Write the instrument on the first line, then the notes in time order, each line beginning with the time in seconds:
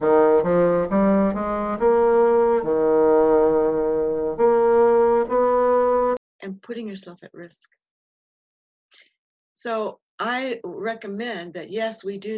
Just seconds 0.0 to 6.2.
bassoon
0.00 D#3
0.43 F3
0.90 G3
1.34 G#3
1.79 A#3
2.63 D#3
4.37 A#3
5.28 B3